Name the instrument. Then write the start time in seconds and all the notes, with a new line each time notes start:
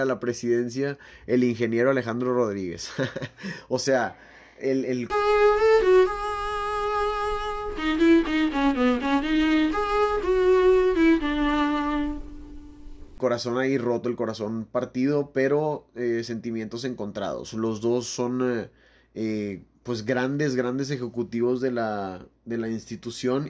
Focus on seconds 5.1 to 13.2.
viola
5.10 G#4
5.59 A4
5.82 F#4
6.06 G#4
7.77 D#4
7.98 E4
8.26 D#4
8.52 C#4
8.75 B3
9.01 C#4
9.22 D#4
9.72 G#4
10.23 F#4
10.95 E4
11.20 D4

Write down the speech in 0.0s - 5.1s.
a la presidencia, el ingeniero Alejandro Rodríguez. o sea, el,